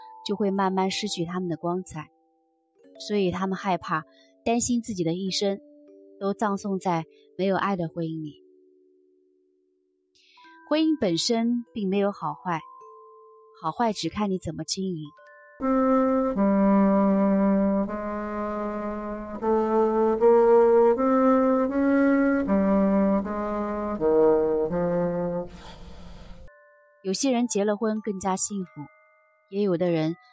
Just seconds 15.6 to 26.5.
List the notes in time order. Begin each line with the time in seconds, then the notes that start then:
15.60 C4
16.35 G3
17.86 G#3
19.40 A3
20.19 A#3
20.95 C4
21.68 C#4
22.46 G3
23.23 G#3
23.98 D#3
24.69 F3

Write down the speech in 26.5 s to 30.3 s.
有些人结了婚更加幸福，也有的人